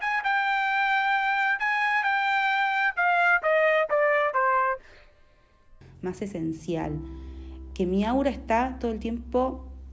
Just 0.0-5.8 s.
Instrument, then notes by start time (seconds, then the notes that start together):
trumpet
0.00 G#5
0.23 G5
1.59 G#5
2.03 G5
2.96 F5
3.42 D#5
3.89 D5
4.33 C5